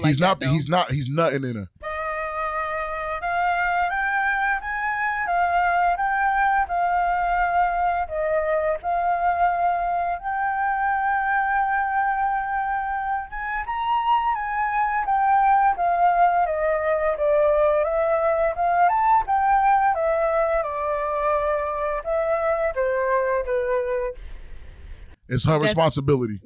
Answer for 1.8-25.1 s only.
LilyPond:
\new Staff \with { instrumentName = "flute" } { \time 4/4 \tempo 4 = 86 dis''2 f''4 g''4 | gis''4 f''4 g''4 f''4~ | f''4 dis''4 f''2 | g''1~ |
g''8 gis''8 ais''4 gis''4 g''4 | f''4 dis''4 d''4 e''4 | f''8 a''8 g''4 e''4 d''4~ | d''4 e''4 c''4 b'4 | }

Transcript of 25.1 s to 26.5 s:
It's her That's- responsibility.